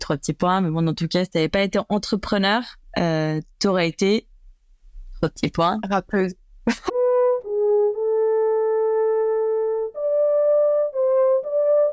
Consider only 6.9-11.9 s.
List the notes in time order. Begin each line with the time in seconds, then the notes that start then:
6.90 B4
7.44 G#4
7.93 A4
9.94 D5
10.93 C5
11.43 D5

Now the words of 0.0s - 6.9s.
trois petits points mais bon en tout cas si t'avais pas été entrepreneur euh, t'aurais été trois petits points. Rappeuse.